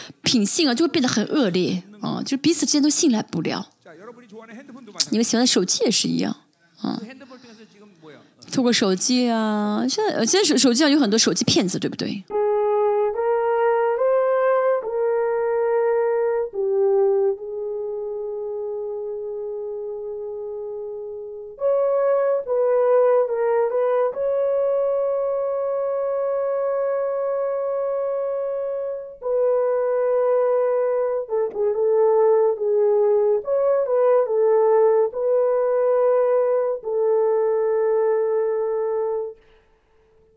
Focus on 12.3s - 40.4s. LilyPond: \new Staff \with { instrumentName = "horn" } { \time 4/4 \tempo 4 = 71 gis'4 ais'4 c''4 ais'4~ | ais'4 g'4 gis'2~ | gis'2. cis''4 | b'4 ais'8 b'8 cis''2~ |
cis''1 | b'2~ b'8 a'16 gis'16 a'4 | gis'4 cis''8 b'8 a'4 b'4~ | b'4 a'2. | }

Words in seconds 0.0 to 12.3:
品性啊就会变得很恶劣啊就彼此之间都信赖不了。你们喜欢的手机也是一样。嗯。透过手机啊。现在现在手手机上有很多手机骗子对不对？